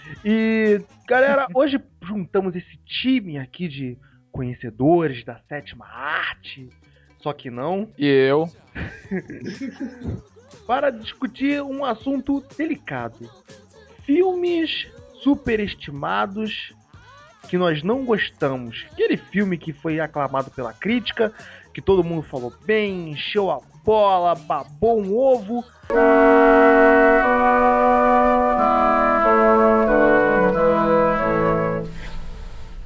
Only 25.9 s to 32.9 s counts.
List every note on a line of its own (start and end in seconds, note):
25.90 27.21 A#3
25.90 27.24 C#4
25.90 28.56 F#4
25.90 27.23 E5
27.21 28.52 B3
27.21 29.21 B3
27.21 29.20 D5
28.56 29.22 G#3
28.56 29.86 E4
29.21 30.20 A3
29.21 29.86 A3
29.21 29.86 C#5
29.86 30.52 D3
29.86 30.52 F#4
29.86 31.17 B4
30.22 30.36 G#3
30.36 30.52 F#3
30.52 31.19 E3
30.52 31.18 G#3
30.52 31.85 E4
31.17 31.85 A2
31.17 31.86 E3
31.17 31.83 C#5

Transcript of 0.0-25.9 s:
E, galera, hoje juntamos esse time aqui de conhecedores da sétima arte, só que não, E eu, para discutir um assunto delicado. Filmes superestimados que nós não gostamos. Aquele filme que foi aclamado pela crítica, que todo mundo falou bem, encheu a bola, babou um ovo,